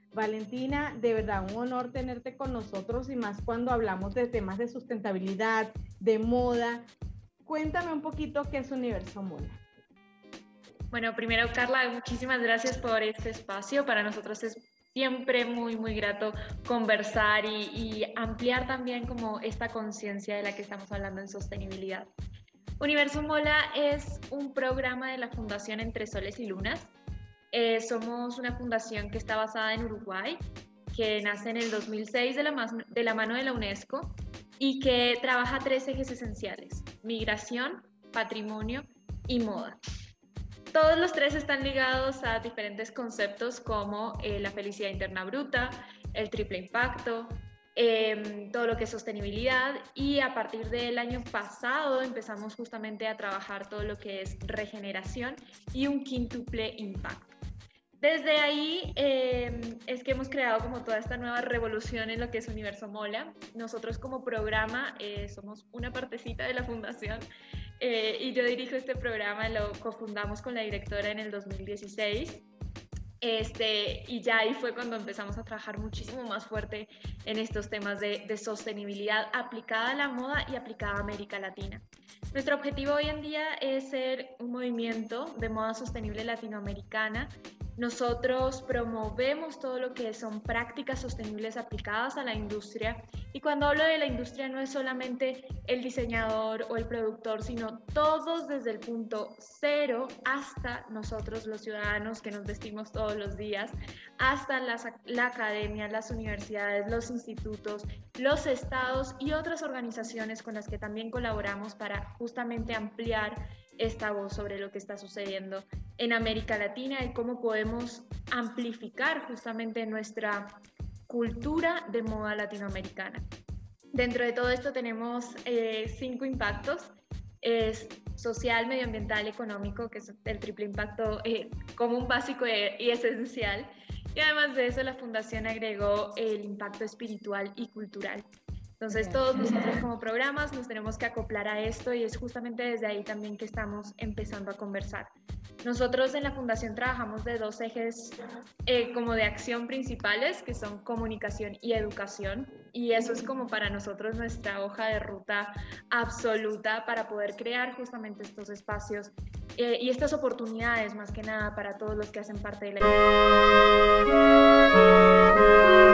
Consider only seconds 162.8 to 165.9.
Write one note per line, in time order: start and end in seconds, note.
162.80 164.06 G#3
162.80 164.66 G#4
162.80 164.05 C5
162.80 164.06 D#5
164.05 164.69 C#4
164.05 165.31 C#5
164.05 164.68 E5
164.68 165.34 F#3
164.68 165.34 A4
164.68 165.93 D#5
165.34 165.93 G#3
165.34 165.63 G#4
165.34 165.93 C5
165.63 165.93 F#4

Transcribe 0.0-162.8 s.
Valentina, de verdad un honor tenerte con nosotros y más cuando hablamos de temas de sustentabilidad, de moda. Cuéntame un poquito qué es Universo Mola. Bueno, primero Carla, muchísimas gracias por este espacio. Para nosotros es siempre muy, muy grato conversar y, y ampliar también como esta conciencia de la que estamos hablando en sostenibilidad. Universo Mola es un programa de la Fundación Entre Soles y Lunas eh, somos una fundación que está basada en Uruguay, que nace en el 2006 de la, de la mano de la UNESCO y que trabaja tres ejes esenciales, migración, patrimonio y moda. Todos los tres están ligados a diferentes conceptos como eh, la felicidad interna bruta, el triple impacto, em, todo lo que es sostenibilidad y a partir del año pasado empezamos justamente a trabajar todo lo que es regeneración y un quíntuple impacto. Desde ahí em, es que hemos creado como toda esta nueva revolución en lo que es Universo Mola. Nosotros como programa eh, somos una partecita de la fundación eh, y yo dirijo este programa, lo cofundamos con la directora en el 2016. Este, y ya ahí fue cuando empezamos a trabajar muchísimo más fuerte en estos temas de, de sostenibilidad aplicada a la moda y aplicada a América Latina. Nuestro objetivo hoy en día es ser un movimiento de moda sostenible latinoamericana nosotros promovemos todo lo que son prácticas sostenibles aplicadas a la industria. Y cuando hablo de la industria no es solamente el diseñador o el productor, sino todos desde el punto cero hasta nosotros los ciudadanos que nos vestimos todos los días, hasta la academia, las universidades, los institutos, los estados y otras organizaciones con las que también colaboramos para justamente ampliar esta voz sobre lo que está sucediendo en América Latina y cómo podemos amplificar justamente nuestra cultura de moda latinoamericana. Dentro de todo esto tenemos eh, cinco impactos. Es social, medioambiental, económico, que es el triple impacto eh, común, básico y esencial. Y además de eso, la Fundación agregó el impacto espiritual y cultural. Entonces todos nosotros como programas nos tenemos que acoplar a esto y es justamente desde ahí también que estamos empezando a conversar. Nosotros en la Fundación trabajamos de dos ejes eh, como de acción principales, que son comunicación y educación, y eso es como para nosotros nuestra hoja de ruta absoluta para poder crear justamente estos espacios eh, y estas oportunidades más que nada para todos los que hacen parte de la